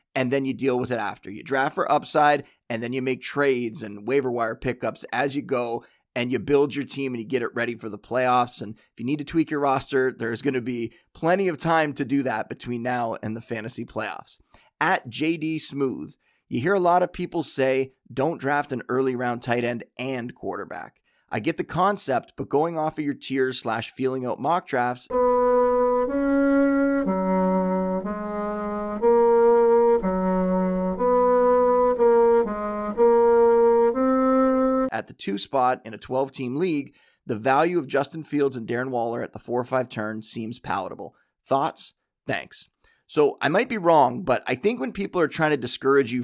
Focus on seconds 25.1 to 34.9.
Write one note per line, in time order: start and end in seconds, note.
25.10 26.06 B3
26.06 27.04 C#4
27.05 28.03 F#3
28.03 29.00 G#3
29.00 29.99 A#3
30.02 30.96 F#3
30.96 31.95 B3
31.97 32.44 A#3
32.44 32.93 G#3
32.96 33.93 A#3
33.93 34.89 C4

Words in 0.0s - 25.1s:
and then you deal with it after. You draft for upside and then you make trades and waiver wire pickups as you go and you build your team and you get it ready for the playoffs. And if you need to tweak your roster, there's going to be plenty of time to do that between now and the fantasy playoffs. At JD Smooth, you hear a lot of people say don't draft an early round tight end and quarterback. I get the concept, but going off of your tiers slash feeling out mock drafts